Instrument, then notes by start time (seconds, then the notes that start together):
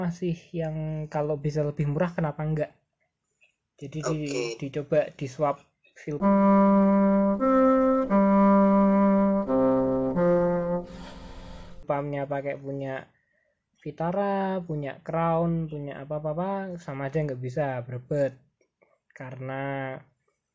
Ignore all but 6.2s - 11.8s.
bassoon
6.20 G3
7.38 C4
8.09 G3
9.45 C3
10.14 F3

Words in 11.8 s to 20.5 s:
pumpnya pakai punya Vitara punya Crown punya apa apa apa sama aja nggak bisa berbet. Karena